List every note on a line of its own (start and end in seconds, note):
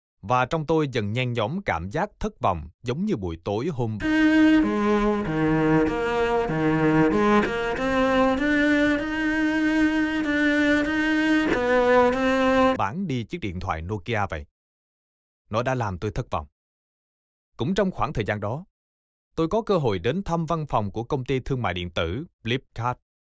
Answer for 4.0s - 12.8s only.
4.01 4.62 D#4
4.62 5.25 G#3
5.26 5.87 D#3
5.87 6.49 A#3
6.49 7.11 D#3
7.11 7.42 G#3
7.45 7.76 A#3
7.77 8.38 C4
8.38 8.99 D4
8.99 10.24 D#4
10.24 10.85 D4
10.85 11.47 D#4
11.53 12.13 B3
12.13 12.75 C4